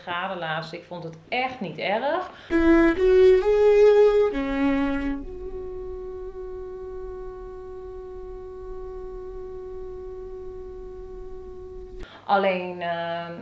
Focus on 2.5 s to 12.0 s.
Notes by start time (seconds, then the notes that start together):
2.50 E4
2.96 F#4
3.41 G#4
4.31 C#4
5.21 F#4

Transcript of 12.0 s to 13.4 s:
Alleen uh,